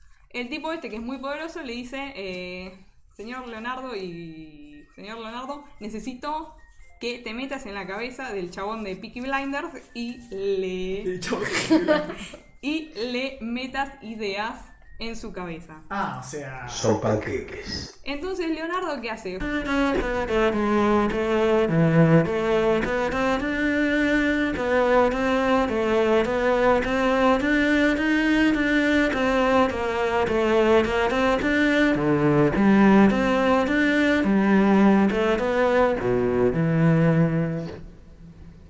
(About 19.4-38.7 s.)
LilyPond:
\new Staff \with { instrumentName = "cello" } { \time 4/4 \tempo 4 = 105 d'8 cis'8 b8 a8 gis4 a4 | e4 a4 b8 c'8 d'4~ | d'4 b4 c'4 a4 | b4 c'4 d'4 dis'4 |
d'4 c'4 ais4 a4 | ais8 c'8 d'4 d4 g4 | c'4 d'4 g4. a8 | b4 b,4 e2 | }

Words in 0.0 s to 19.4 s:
el tipo este que es muy poderoso le dice, eh, señor Leonardo y señor Leonardo, necesito que te metas en la cabeza del chabón de Peaky Blinders y le, y le metas ideas en su cabeza. ah, o sea. Son panqueques. Entonces Leonardo, ¿qué hace?